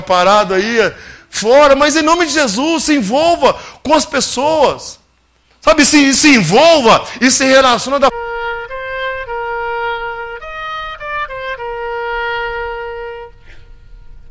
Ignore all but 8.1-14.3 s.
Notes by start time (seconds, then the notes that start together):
8.10 A#4
8.69 C5
9.27 A#4
10.40 D#5
10.99 D5
11.28 C5
11.57 A#4